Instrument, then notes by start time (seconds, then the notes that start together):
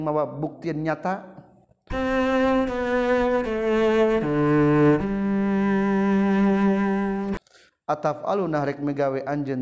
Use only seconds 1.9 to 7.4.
cello
1.91 C4
2.68 B3
3.44 A3
4.22 D3
4.99 G3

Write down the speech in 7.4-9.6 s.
Ataf alunrek megawe anj